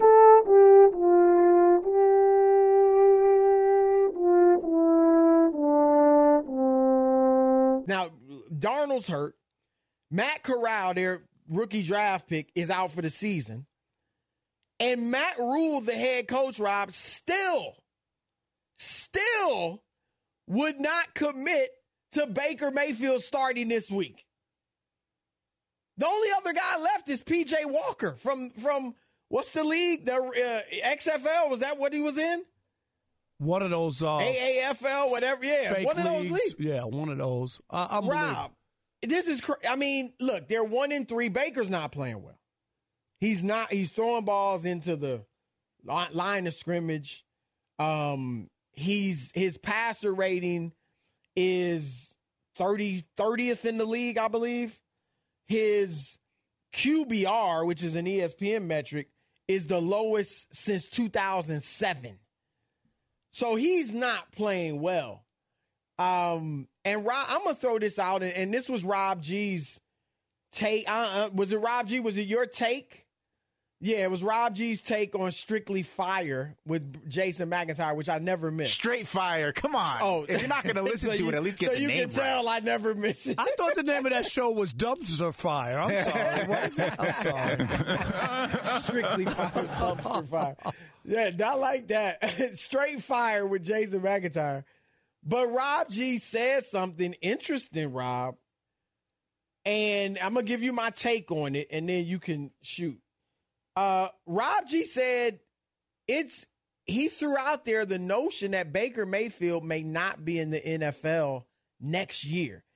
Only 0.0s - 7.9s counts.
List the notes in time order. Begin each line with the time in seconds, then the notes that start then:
0.00 A4
0.45 G4
0.92 F4
1.82 G4
4.14 F4
4.62 E4
5.52 D4
6.46 C4